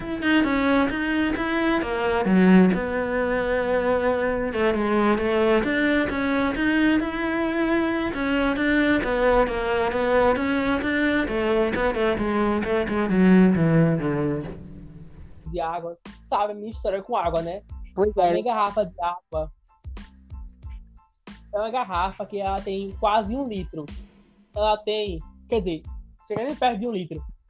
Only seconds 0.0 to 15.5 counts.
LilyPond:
\new Staff \with { instrumentName = "cello" } { \time 4/4 \tempo 4 = 133 e'8 dis'8 cis'4 dis'4 e'4 | ais4 fis4 b2~ | b2 a8 gis4 a8~ | a8 d'4 cis'4 dis'4 e'8~ |
e'2 cis'4 d'4 | b4 ais4 b4 cis'4 | d'4 a4 b8 a8 gis4 | a8 gis8 fis4 e4 d4 | }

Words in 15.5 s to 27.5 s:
de água. Sabe a minha história com água, né? Pois A é, minha garrafa de água é uma garrafa que ela tem quase um litro. Ela tem, quer dizer, chegando perto de um litro.